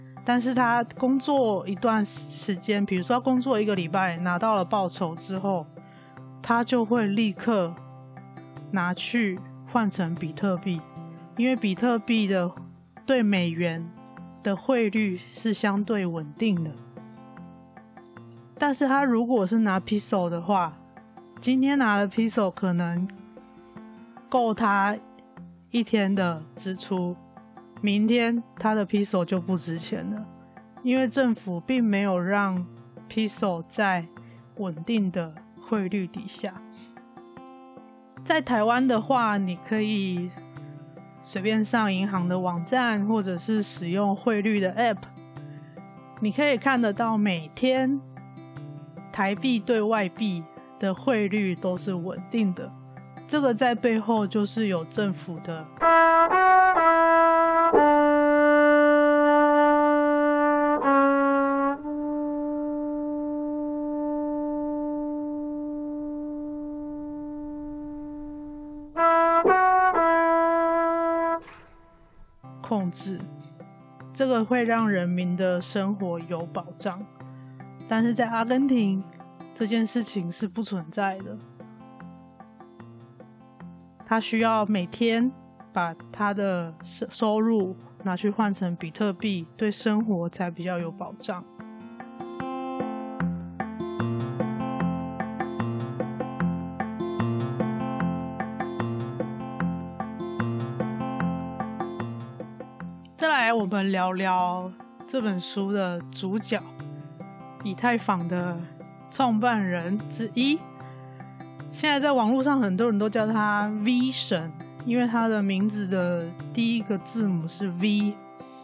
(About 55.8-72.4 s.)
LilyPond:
\new Staff \with { instrumentName = "trombone" } { \time 4/4 \tempo 4 = 123 e'4 fis'4 e'2 | d'1~ | d'2~ d'16 cis'4.~ cis'16~ | cis'16 d'2.~ d'8.~ |
d'1~ | d'1~ | d'2. e'4 | fis'4 e'2. | }